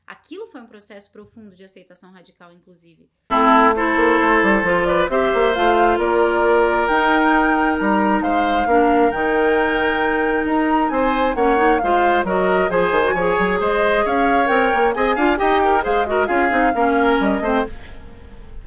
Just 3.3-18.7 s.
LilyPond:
<<
  \new Staff \with { instrumentName = "flute" } { \time 4/4 \tempo 4 = 134 a'4 c''2~ c''8 d''8 | e''4 f''4 d''2 | g''2 ais''4 f''4~ | f''4 g''2. |
ais''4 gis''4 fis''4 f''4 | dis''4 gis''2 dis''4 | f''4 g''4 gis''4 g''4 | f''8 dis''8 f''2 dis''4 | }
  \new Staff \with { instrumentName = "oboe" } { \time 4/4 e'4 a'2~ a'8 b'8 | c''2 ais'2~ | ais'2. c''4 | ais'1~ |
ais'4 c''4 cis''4 c''4 | ais'4 c''4 cis''4 c''4 | cis''2 dis''8 f''8 dis''8 ais'8 | c''8 ais'8 gis'4 ais'4. c''8 | }
  \new Staff \with { instrumentName = "clarinet" } { \time 4/4 c'4 e'2 f'4 | g'4 f'2. | dis'1 | d'4 dis'2.~ |
dis'2 cis'8 dis'8 f'4 | fis'4 gis'8. fis'16 gis'2~ | gis'4 ais'4 gis'8 f'8 g'4 | gis'8 fis'8 f'8 dis'8 cis'4. c'8 | }
  \new Staff \with { instrumentName = "bassoon" } { \time 4/4 a4. ais8 a8 g8 f4 | c'8 ais8 a4 ais2 | dis'2 g4 gis4 | ais4 dis2. |
dis'4 c'4 ais4 gis4 | fis4 f8 dis8 f8 fis8 gis4 | cis'4 c'8 ais8 c'8 d'8 dis'4 | gis4 cis'8 c'8 ais4 g8 a8 | }
>>